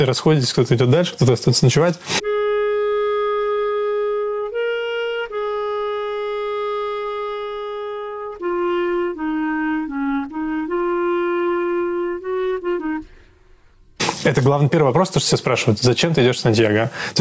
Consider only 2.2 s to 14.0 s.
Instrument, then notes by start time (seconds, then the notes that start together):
clarinet
2.20 G#4
4.51 A#4
5.29 G#4
8.40 F4
9.14 D#4
9.87 C#4
10.29 D#4
10.67 F4
12.20 F#4
12.62 F4
12.79 D#4